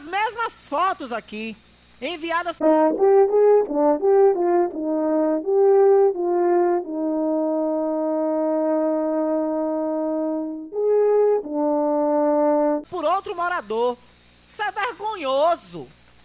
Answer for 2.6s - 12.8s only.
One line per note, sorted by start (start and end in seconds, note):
2.60 2.96 D#4
2.97 3.29 G4
3.29 3.64 G#4
3.68 4.00 D4
4.00 4.35 G4
4.35 4.70 F4
4.73 5.43 D#4
5.43 6.14 G4
6.14 6.84 F4
6.84 10.71 D#4
10.71 11.42 G#4
11.43 12.84 D4